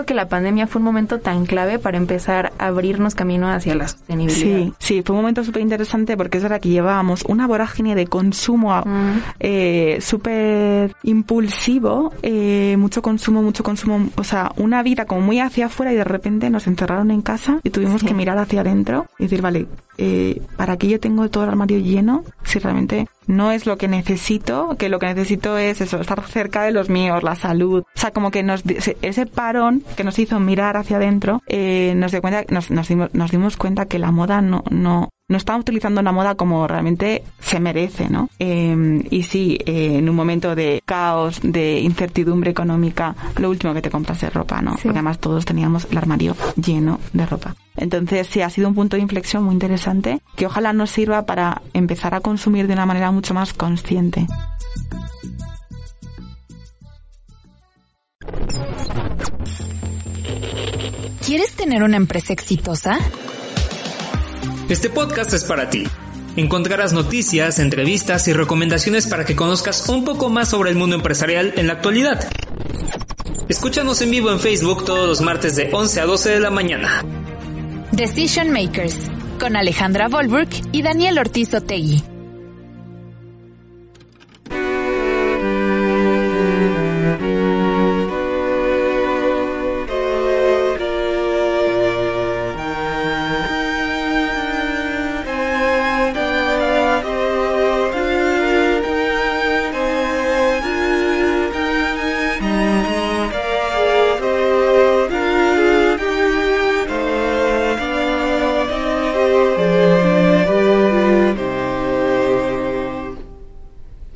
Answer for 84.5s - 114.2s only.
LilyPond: <<
  \new Staff \with { instrumentName = "violin" } { \time 4/4 \tempo 4 = 67 b'2. ais'4 | b'2 dis''4 d''4~ | d''4 g''2. | gis''4 g''8 f''8 dis''4 f''4 |
g''4 gis''2 g''8 gis''8 | ais''4 f''4 dis''4 f''4 | g''4 f''2 dis''4 | d''2 c''2 | }
  \new Staff \with { instrumentName = "violin" } { \time 4/4 fis'4 g'2 fis'4~ | fis'2 c''4 ais'4~ | ais'1 | c''4 d''4 c''4. ais'8~ |
ais'4 c''4 ais'2 | dis''4 d''4 c''4 ais'8 gis'8 | g'4 c''4 d''4. c''8~ | c''4 b'4 g'2 | }
  \new Staff \with { instrumentName = "viola" } { \time 4/4 d'2. cis'4 | d'2 fis'4 f'4~ | f'4 dis'2.~ | dis'4 d'4 g'4 f'4 |
dis'2 f'4 dis'4~ | dis'4 ais'8 gis'8 g'4 f'4 | dis'2 d'4 dis'8 g'8 | gis'8 d'8 g'8 f'8 dis'2 | }
  \new Staff \with { instrumentName = "cello" } { \time 4/4 b8 a8 g4 fis8 e8 fis4 | b2 a4 ais4 | ais,4 dis4 dis'4 d'4 | c'4 b4 c'4 d'4 |
dis'4 c'4 d'4 dis'4 | g8 gis8 ais4 c'4 d'4 | dis'4 a4 b4 c'4 | f4 g4 c2 | }
>>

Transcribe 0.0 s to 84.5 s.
que la pandemia fue un momento tan clave para empezar a abrirnos camino hacia la sostenibilidad? Sí, Sí, fue un momento súper interesante porque es verdad que llevábamos una vorágine de consumo mm. eh, súper impulsivo, eh, mucho consumo, mucho consumo, o sea, una vida como muy hacia afuera y de repente nos encerraron en casa y tuvimos que mirar hacia adentro y decir, vale, eh, ¿para qué yo tengo todo el armario lleno si realmente no es lo que necesito, que lo que necesito es eso, estar cerca de los míos, la salud. O sea, como que nos, ese parón que nos hizo mirar hacia adentro, eh, nos, dio cuenta, nos, nos, dimos, nos dimos cuenta que la moda no, no, no están utilizando la moda como realmente se merece, ¿no? Eh, y sí, eh, en un momento de caos, de incertidumbre económica, lo último que te compras es ropa, ¿no? Porque además todos teníamos el armario lleno de ropa. Entonces sí, ha sido un punto de inflexión muy interesante que ojalá nos sirva para empezar a consumir de una manera mucho más consciente. ¿Quieres tener una empresa exitosa? Este podcast es para ti. Encontrarás noticias, entrevistas y recomendaciones para que conozcas un poco más sobre el mundo empresarial en la actualidad. Escúchanos en vivo en Facebook todos los martes de 11 a 12 de la mañana. Decision Makers, con Alejandra Volburg y Daniel Ortiz Otegui.